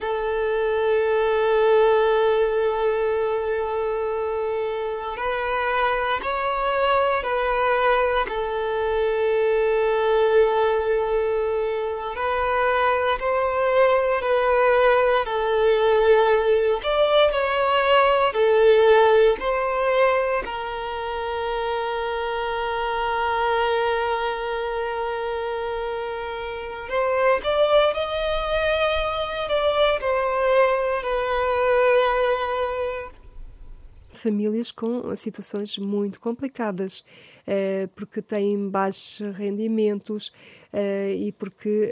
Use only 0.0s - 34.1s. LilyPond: \new Staff \with { instrumentName = "violin" } { \time 4/4 \tempo 4 = 58 a'1~ | a'4 b'4 cis''4 b'4 | a'2.~ a'8. b'16~ | b'8. c''4 b'4 a'4~ a'16~ |
a'16 d''8 cis''4 a'4 c''4 ais'16~ | ais'1~ | ais'2 c''8 d''8 dis''4~ | dis''8 d''8 c''4 b'2 | }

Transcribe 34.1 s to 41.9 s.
famílias com situações muito complicadas, eh, porque têm baixos rendimentos eh, e porque